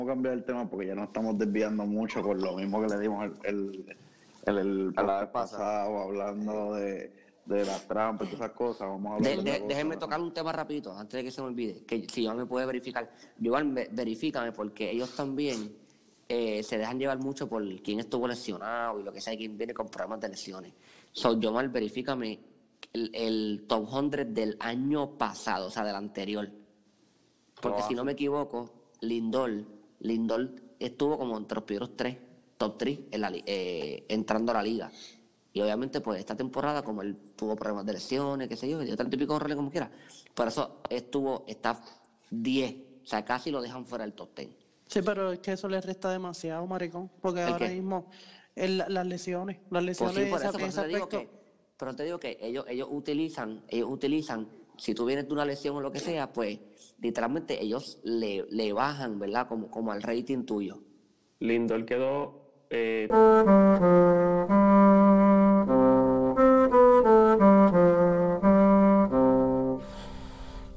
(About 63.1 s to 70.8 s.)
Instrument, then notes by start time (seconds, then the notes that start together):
bassoon
63.10 A3
63.45 G3
63.79 F3
64.48 G3
65.66 C3
66.35 C4
66.70 B3
67.02 A3
67.38 G3
67.71 F3
68.42 G3
69.08 C3